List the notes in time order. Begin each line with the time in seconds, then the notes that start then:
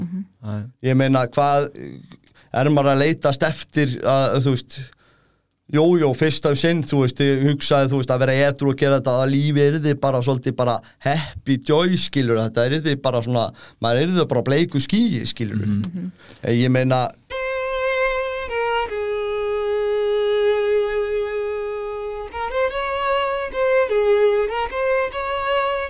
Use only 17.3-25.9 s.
17.30 C5
18.48 A#4
18.88 G#4
22.32 A#4
22.51 C5
22.71 C#5
23.52 C5
23.89 G#4
24.49 A#4
24.71 C5
25.11 C#5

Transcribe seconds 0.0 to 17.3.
Já. Ég meina, hvað, er maður að leitast eftir að, þú veist, Jú, jú, fyrst af sinn, þú veist, ég hugsaði, þú veist, að vera edru og gera þetta að lífi er þið bara svolítið bara happy joy, skilur, þetta er þið bara svona, maður er þið bara bleiku skýi, skilur. Ég meina,